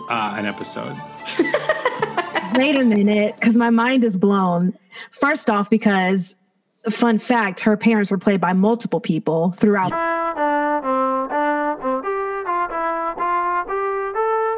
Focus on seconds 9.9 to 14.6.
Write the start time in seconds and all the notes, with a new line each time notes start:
9.90 E4
10.35 D4
10.82 C4
11.30 D4
11.81 C4
12.03 G4
12.46 F4
12.70 E4
13.19 F4
13.68 G4
14.14 A4